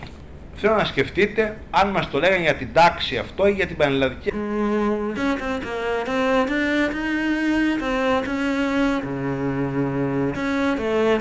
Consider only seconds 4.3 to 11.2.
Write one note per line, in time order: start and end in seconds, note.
4.33 5.16 G#3
5.16 5.38 C#4
5.39 5.61 C4
5.63 6.06 A#3
6.06 6.47 C4
6.47 6.91 D4
6.92 7.79 D#4
7.80 8.23 C4
8.26 9.02 C#4
9.03 10.34 C#3
10.35 10.77 C#4
10.77 11.20 A3